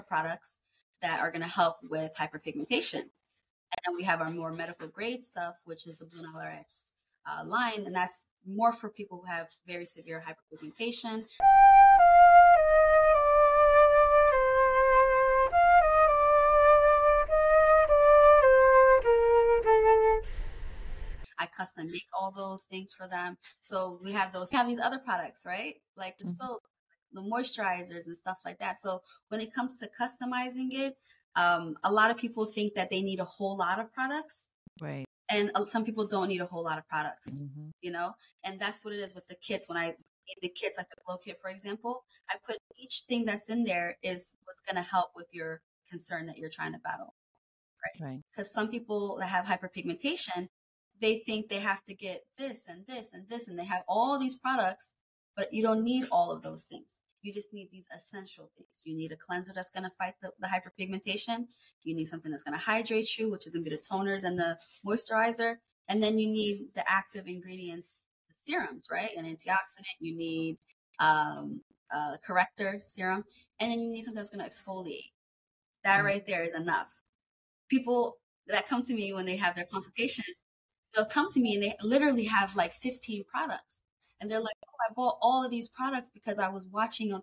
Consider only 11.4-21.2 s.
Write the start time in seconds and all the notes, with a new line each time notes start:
11.40 G5
11.98 F5
12.56 D#5
13.14 D5
14.31 C5
15.51 F5
15.81 D#5
16.07 D5
17.28 D#5
17.88 D5
18.41 C5
19.03 A#4
19.64 A4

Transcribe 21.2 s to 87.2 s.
I custom make all those things for them. So we have those, we have these other products, right? Like the mm-hmm. soap, the moisturizers and stuff like that. So when it comes to customizing it, um, a lot of people think that they need a whole lot of products. Right. And uh, some people don't need a whole lot of products, mm-hmm. you know? And that's what it is with the kits. When I made the kits, like the glow kit, for example, I put each thing that's in there is what's going to help with your concern that you're trying to battle right? Because right. some people that have hyperpigmentation, they think they have to get this and this and this, and they have all these products, but you don't need all of those things. You just need these essential things. You need a cleanser that's going to fight the, the hyperpigmentation. You need something that's going to hydrate you, which is going to be the toners and the moisturizer. And then you need the active ingredients, the serums, right? An antioxidant. You need um, a corrector serum. And then you need something that's going to exfoliate. That right there is enough people that come to me when they have their consultations, they'll come to me and they literally have like 15 products. And they're like, oh, I bought all of these products because I was watching on